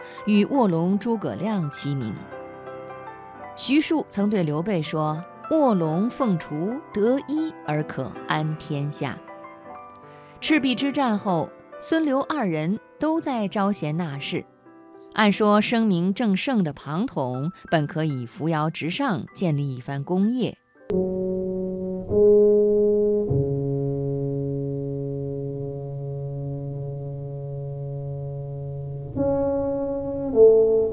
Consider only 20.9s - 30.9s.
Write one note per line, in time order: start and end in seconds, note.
20.90 22.08 F#3
22.10 23.27 G#3
23.29 29.16 C#3
29.16 30.33 C#4
30.33 30.92 A3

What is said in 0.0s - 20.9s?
与卧龙诸葛亮齐名。徐庶曾对刘备说。卧龙凤雏得一而可安天下。赤壁之战后，孙刘二人都在招贤纳士。按说声名正盛的庞统本可以扶摇直上，建立一番功业。